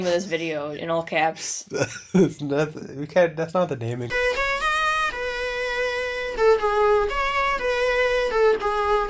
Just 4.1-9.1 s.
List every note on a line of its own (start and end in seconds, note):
4.10 4.35 B4
4.36 4.60 C#5
4.60 5.10 D#5
5.11 6.35 B4
6.37 6.58 A4
6.58 7.08 G#4
7.09 7.58 C#5
7.58 8.31 B4
8.31 8.55 A4
8.60 9.09 G#4